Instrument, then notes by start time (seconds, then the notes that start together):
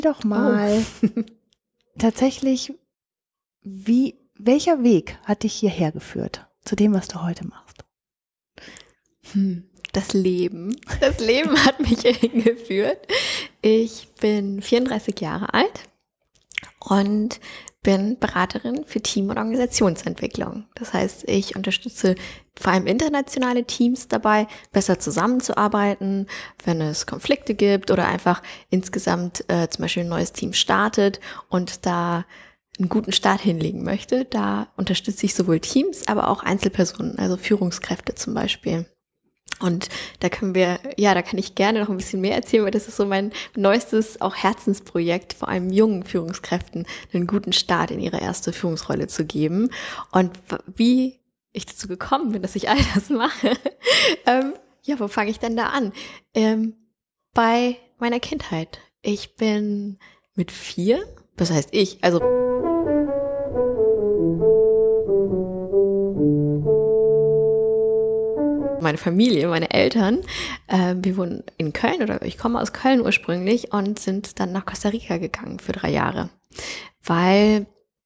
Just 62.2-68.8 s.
tuba
62.20 B3
62.63 E4
62.85 D4
63.06 C#4
63.54 B3
63.76 A3
63.96 G#3
64.17 E3
64.39 A3
65.07 G3
65.29 F#3
65.71 G3
66.16 D3
66.65 A3
68.36 D4
68.60 C#4